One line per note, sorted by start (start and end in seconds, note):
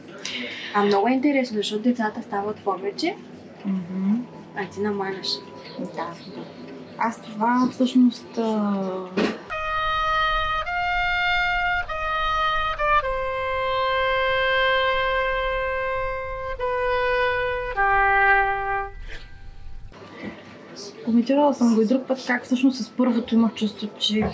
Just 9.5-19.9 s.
9.50 10.64 D#5
10.64 11.82 F5
11.88 12.76 D#5
12.77 13.02 D5
13.02 16.55 C5
16.59 17.75 B4
17.75 18.92 G4